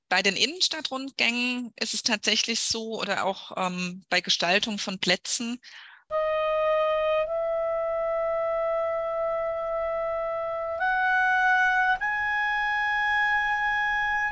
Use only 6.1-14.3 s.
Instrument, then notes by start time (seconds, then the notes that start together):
clarinet
6.10 D#5
7.26 E5
10.79 F#5
11.99 G#5